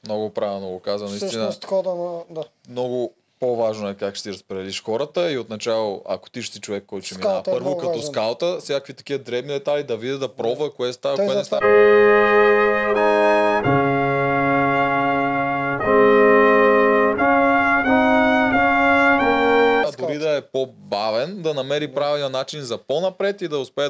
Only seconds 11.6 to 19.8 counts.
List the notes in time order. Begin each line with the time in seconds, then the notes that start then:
11.60 G#3 G#4 C5 D#5
12.94 D#4 G#5
13.63 C#3 C#4 G#4 F5
15.79 G#3 C4 D#5
17.16 C#4 F5
17.83 C4 D#4 F#5
18.51 C#4 F5
19.19 A#3 A#4 G5